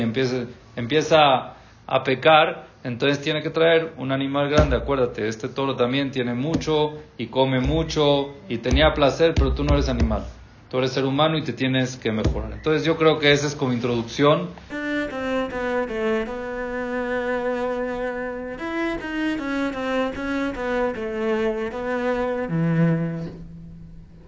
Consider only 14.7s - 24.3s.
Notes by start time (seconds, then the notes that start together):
14.70 D4
15.11 C4
15.50 B3
15.88 A3
16.26 B3
18.58 E4
19.00 D#4
19.38 C#4
19.73 C4
20.15 C#4
20.55 B3
20.95 A3
21.71 B3
22.48 E3